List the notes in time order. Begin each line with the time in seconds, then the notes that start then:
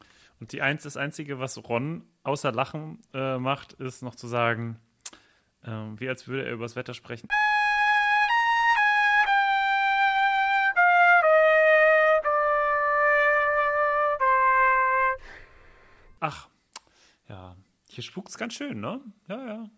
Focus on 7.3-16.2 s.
7.30 G#5
8.28 A#5
8.76 G#5
9.26 G5
10.75 F5
11.22 D#5
12.24 D5
14.19 C5